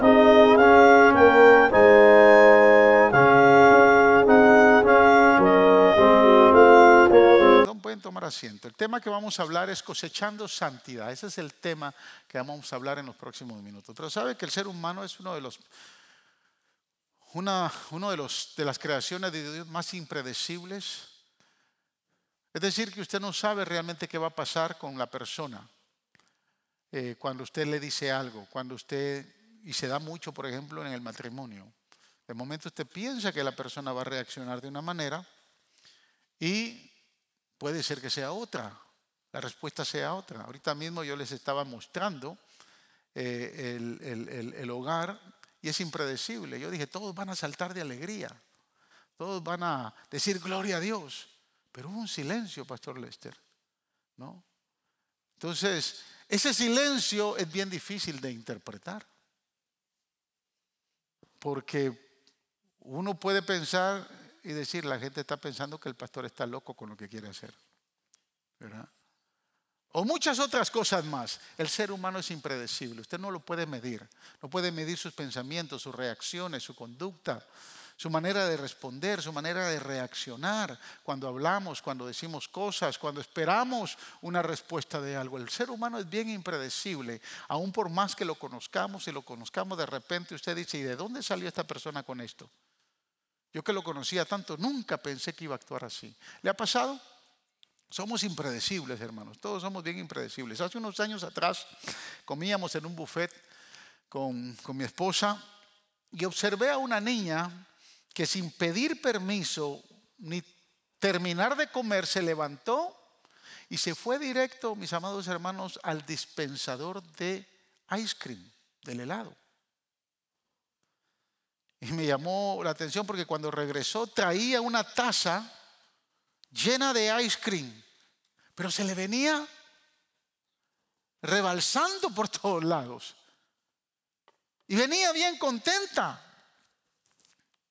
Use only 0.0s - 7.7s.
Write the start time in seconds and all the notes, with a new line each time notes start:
0.00 C4 D#4 G#4 D#5
0.56 C#4 F5
1.13 A#3 A#4 G5
1.70 G#3 D#4 C5 G#5
3.11 C#3 C#4 G#4 F5
3.71 C#4
4.26 C4 D#4 F#5
4.83 C#4 F5
5.37 F#3 A#4 D#5
5.96 G#3 C4 G#4
6.23 F#4
6.50 A3 F4 F5
7.09 A#3 C#5
7.38 G#3 C4